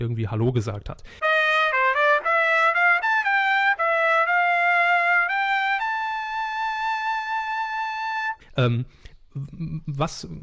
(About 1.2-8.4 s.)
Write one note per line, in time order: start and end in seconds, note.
1.21 1.72 D#5
1.72 1.94 C5
1.94 2.20 D5
2.24 2.74 E5
2.74 3.00 F5
3.02 3.24 A5
3.24 3.75 G5
3.78 4.26 E5
4.26 5.28 F5
5.28 5.79 G5
5.79 8.35 A5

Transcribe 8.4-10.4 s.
Ähm, was,